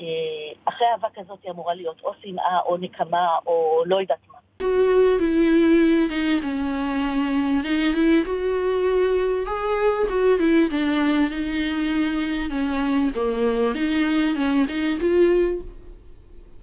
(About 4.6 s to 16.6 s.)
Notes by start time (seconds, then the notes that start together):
4.60 F#4
5.19 E4
6.09 D#4
6.42 C#4
7.63 D#4
7.94 E4
8.25 F#4
9.46 G#4
10.09 F#4
10.39 E4
10.70 D4
11.30 D#4
12.50 C#4
13.15 A#3
13.74 D#4
14.35 C#4
14.68 D#4
15.00 F4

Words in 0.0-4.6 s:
אחרי אהבה כזאת היא אמורה להיות או שנאה או נקמה או לא יודעת מה,